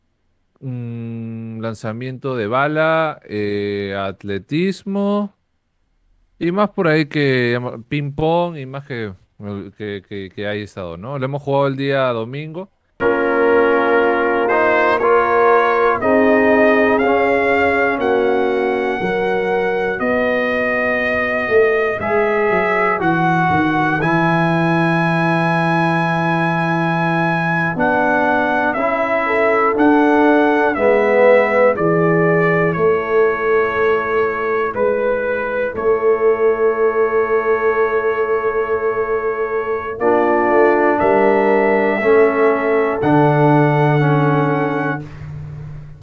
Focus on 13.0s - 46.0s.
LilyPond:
<<
  \new Staff \with { instrumentName = "trumpet" } { \time 4/4 \tempo 4 = 60 ais'4. c''8 cis''4 dis''4 | f''4 fis''2 dis''4~ | dis''4 e''4 fis''4 gis''4~ | gis''2~ gis''8. fis''4 e''16~ |
e''8. fis''4 e''4 d''4 cis''16~ | cis''4.~ cis''16 b'4 cis''4~ cis''16~ | cis''2. d''4 | e''2 fis''2 | }
  \new Staff \with { instrumentName = "horn" } { \time 4/4 f'2 ais'4 gis'4~ | gis'4 fis'4 ais'4 b'4~ | b'1~ | b'1~ |
b'16 a'4. b'4 gis'4 a'16~ | a'4.~ a'16 b'4 a'4~ a'16~ | a'2. f'4 | ais'4 a'2. | }
  \new Staff \with { instrumentName = "trombone" } { \time 4/4 cis'4. dis'8 f'4 dis'4 | cis'2 fis'2~ | fis'4 gis'4 fis'4 e'4~ | e'2~ e'8. d'4 e'16~ |
e'8. d'4 b4 e'4~ e'16~ | e'1~ | e'2. d'4~ | d'4 cis'4 d'4 cis'4 | }
  \new Staff \with { instrumentName = "tuba" } { \time 4/4 ais2. c'4 | cis'4 ais4 fis4 b4~ | b8 a8 gis8 fis8 e8 dis8 e4~ | e2~ e8. b4 cis'16~ |
cis'8. d'4 gis4 e4 a16~ | a4.~ a16 gis4 a4~ a16~ | a2. ais8 a8 | g4 a4 d2 | }
>>